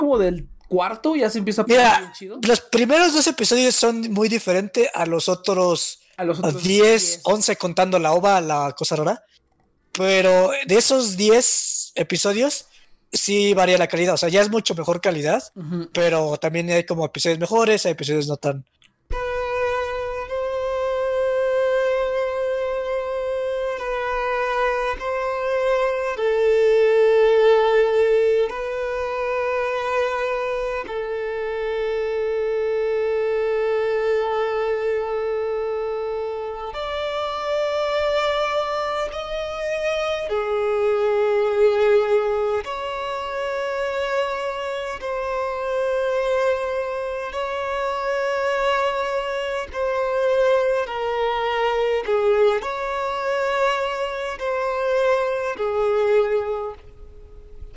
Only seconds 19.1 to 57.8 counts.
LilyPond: \new Staff \with { instrumentName = "violin" } { \time 4/4 \tempo 4 = 51 b'4 c''2. | b'4 c''4 a'2 | b'2 a'2~ | a'2. d''4~ |
d''4 dis''4 gis'2 | cis''2 c''2 | cis''2 c''4 ais'4 | gis'8 cis''4. c''4 gis'4 | }